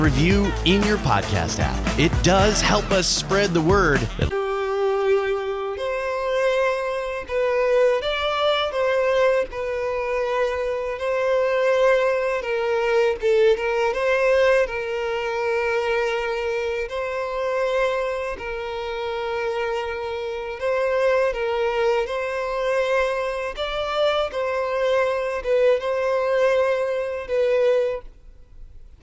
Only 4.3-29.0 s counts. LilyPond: \new Staff \with { instrumentName = "violin" } { \time 4/4 \tempo 4 = 81 g'2 c''2 | b'4 d''4 c''4 b'4~ | b'4 c''2 ais'4 | a'8 ais'8 c''4 ais'2~ |
ais'4 c''2 ais'4~ | ais'2 c''4 ais'4 | c''2 d''4 c''4~ | c''8 b'8 c''2 b'4 | }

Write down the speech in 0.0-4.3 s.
and review in your podcast app. It does help us spread the word that